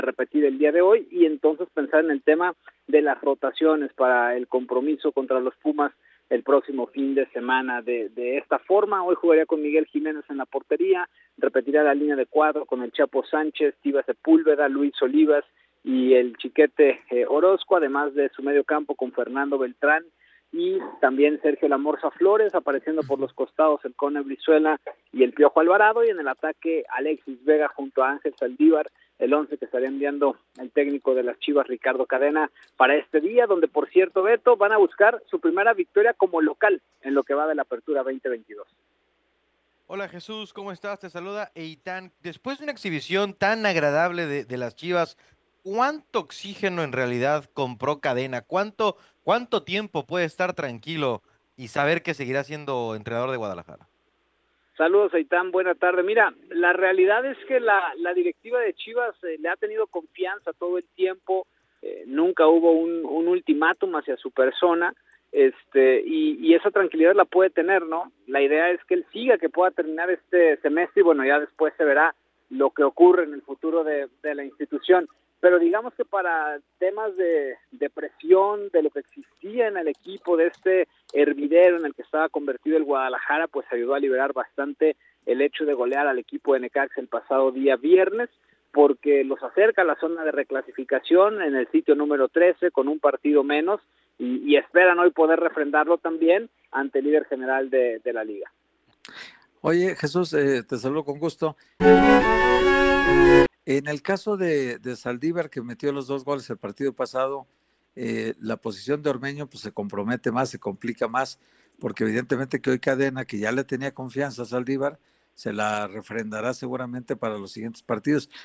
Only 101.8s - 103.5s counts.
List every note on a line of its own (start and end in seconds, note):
101.80 101.99 F#3
101.80 102.20 C#4
101.80 102.01 A4
101.80 102.19 F#5
101.99 102.19 G#3
101.99 102.22 B4
102.19 102.40 A3
102.19 103.04 F#4
102.19 103.25 C#5
102.19 102.61 A5
102.40 102.61 B3
102.63 103.05 C#4
102.63 103.46 G#5
103.05 103.46 C#3
103.05 103.46 F4
103.25 103.46 B4